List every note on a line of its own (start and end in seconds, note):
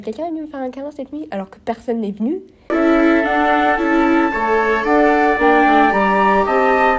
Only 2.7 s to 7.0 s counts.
2.70 3.25 C#4
2.70 3.23 E4
2.70 4.31 A4
2.70 3.24 E5
3.23 3.77 D4
3.23 3.76 F#5
3.76 4.30 C#4
3.76 4.31 E4
3.76 4.83 A5
4.32 4.83 A3
4.32 5.39 A4
4.32 4.84 C#5
4.83 5.37 D4
4.83 6.45 D5
4.83 5.37 F#5
5.38 5.65 A#3
5.38 5.91 D4
5.38 5.92 G5
5.66 5.92 A3
5.91 6.45 G3
5.91 6.98 G4
5.91 6.45 A#5
6.45 6.99 C4
6.45 6.99 D#5
6.45 6.99 A5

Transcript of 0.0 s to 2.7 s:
quelqu'un est venu me faire un câlin cette nuit, alors que personne n'est venu,